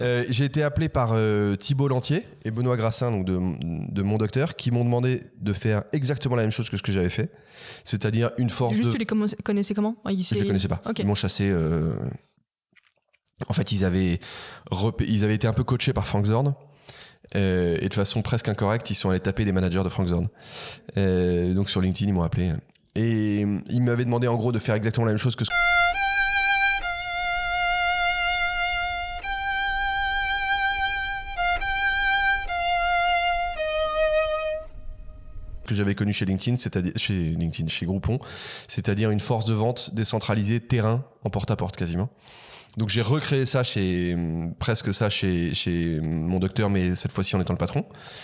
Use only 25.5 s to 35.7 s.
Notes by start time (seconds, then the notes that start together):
25.50 F5
25.93 G5
26.82 F5
29.23 G5
31.36 F5
31.60 G5
32.47 F5
33.56 D#5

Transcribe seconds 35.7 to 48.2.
que j'avais connu chez LinkedIn, c'est-à-dire chez LinkedIn, chez Groupon, c'est-à-dire une force de vente décentralisée, terrain, en porte-à-porte quasiment. Donc j'ai recréé ça chez presque ça chez chez mon docteur, mais cette fois-ci en étant le patron.